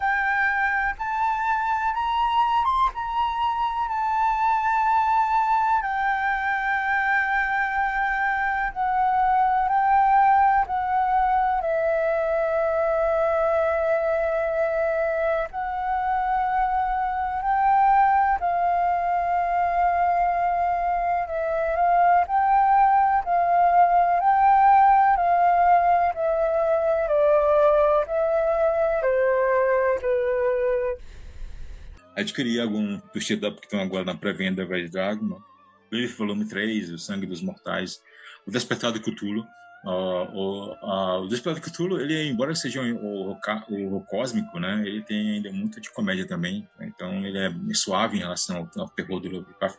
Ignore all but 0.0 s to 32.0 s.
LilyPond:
\new Staff \with { instrumentName = "flute" } { \time 4/4 \tempo 4 = 62 g''4 a''4 ais''8. c'''16 ais''4 | a''2 g''2~ | g''4 fis''4 g''4 fis''4 | e''1 |
fis''2 g''4 f''4~ | f''2 e''8 f''8 g''4 | f''4 g''4 f''4 e''4 | d''4 e''4 c''4 b'4 | }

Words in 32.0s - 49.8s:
adquirir algum dos títulos que estão agora na pré-venda Red Dragon, né? Lilith Volume 3, O Sangue dos Mortais, O Despertar do Cthulhu. ó, o, a- o Despertar Cthulhu, ele, embora seja um- o, o, o cósmico, né, ele tem ainda muito de comédia também. Então, ele é suave em relação ao, ao terror do Lovecraft.